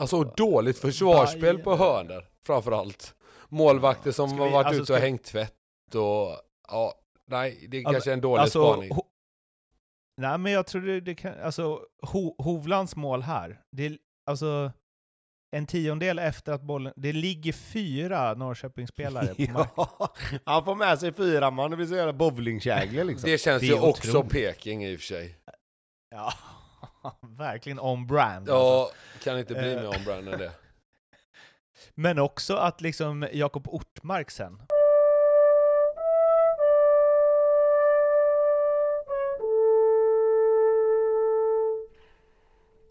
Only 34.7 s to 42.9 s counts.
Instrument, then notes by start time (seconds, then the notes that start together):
horn
34.70 D5
35.96 E5
36.58 D5
39.07 C#5
39.39 A4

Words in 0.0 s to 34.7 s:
Alltså dåligt försvarsspel på hörner framförallt. Målvakter som har varit alltså, ute och ska- hängt tvätt och... Ja, nej, det Ja, kanske är en dålig alltså, spaning. ho- Nej, men jag tror det, det kan... Alltså, Ho, Hovlands mål här, det är alltså en tiondel efter att bollen... Det ligger fyra Norrköpingsspelare på marken. Ja, han får med sig fyra man, det blir så jävla bowlingkägle liksom. Det känns Det ju är också. Peking i och för sig. Ja, verkligen on-brand. alltså. Ja, kan inte bli Eh. mer on brand än det. Men också att liksom Jakob Ortmark sen...